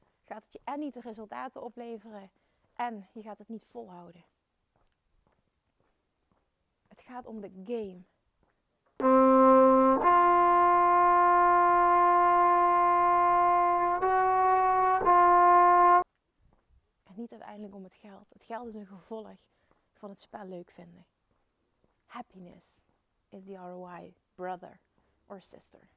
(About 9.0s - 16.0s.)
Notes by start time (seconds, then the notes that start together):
9.00 C4
10.02 F4
14.01 F#4
15.04 F4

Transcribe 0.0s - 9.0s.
gaat het je en niet de resultaten opleveren en je gaat het niet volhouden. Het gaat om de game.